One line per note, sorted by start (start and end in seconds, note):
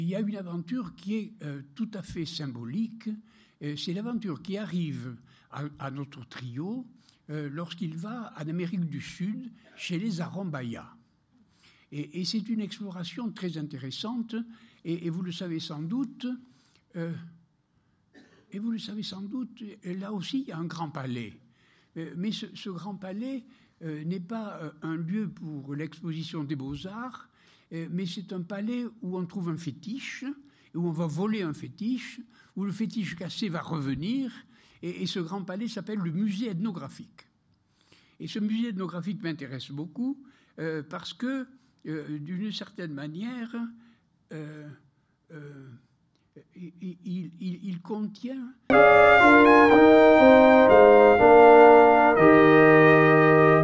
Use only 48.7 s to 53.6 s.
48.70 49.21 C#4
48.70 49.19 G#4
48.70 49.19 D5
48.70 49.45 F5
49.19 49.70 D4
49.19 49.69 F4
49.19 50.18 A#4
49.45 49.70 G#5
49.70 50.19 D#4
49.70 51.18 D#4
49.70 50.68 G5
50.18 50.68 C4
50.18 51.17 C5
50.69 51.18 G#3
50.69 52.15 F5
51.18 52.16 A#3
51.18 52.16 D4
51.18 53.64 A#4
52.15 53.64 D#3
52.15 53.64 G4
52.15 53.63 D#5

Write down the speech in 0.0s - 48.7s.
y a une aventure qui est euh, tout à fait symbolique. c'est l'aventure qui arrive à, notre trio euh, lorsqu'il va en Amérique du Sud chez les Arambaya. Et, c'est une exploration très intéressante, et, vous le savez sans doute, euh, et vous le savez sans doute, là aussi il y a un grand palais. Euh, mais ce, grand palais n'est pas un lieu pour l'exposition des beaux-arts, mais c'est un palais où on trouve un fétiche, où on va voler un fétiche, où le fétiche cassé va revenir, et, ce grand palais s'appelle le musée ethnographique. Et ce musée ethnographique m'intéresse beaucoup euh, parce que, euh, d'une certaine manière, euh, il, contient,